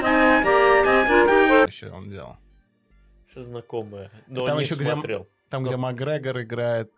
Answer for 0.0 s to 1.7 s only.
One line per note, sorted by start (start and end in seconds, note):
0.00 0.42 C4
0.00 0.43 D#4
0.00 0.43 D#5
0.00 0.44 G#5
0.42 0.84 A#3
0.42 1.06 G4
0.42 0.85 D5
0.42 0.84 A#5
0.84 1.06 C4
0.84 1.05 D#5
0.84 1.25 G#5
1.05 1.28 D4
1.05 1.28 F4
1.05 1.47 A#4
1.26 1.66 D#4
1.26 1.49 G4
1.26 1.66 G5
1.47 1.66 A4
1.47 1.66 C5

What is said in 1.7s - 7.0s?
еще он делал. Что знакомое. Но Там не еще где- смотрел. Там, где Макгрегор играет